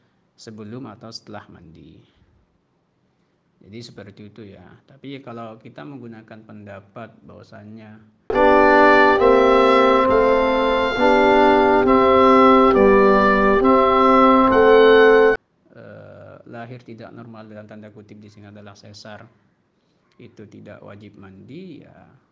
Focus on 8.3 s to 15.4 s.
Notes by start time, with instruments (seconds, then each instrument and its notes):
8.30 tuba B3, trombone D4, horn G4, oboe D5
9.18 tuba A#3, trombone C4, oboe E5
10.07 tuba A3, horn A4, oboe F5
10.96 tuba B3, trombone D4, horn G4
11.84 tuba C4, trombone C4, oboe E5
12.73 trombone G3, tuba B3, oboe D5
13.60 trombone C4, tuba C4, oboe E5
14.47 tuba A3, horn A4, oboe F#5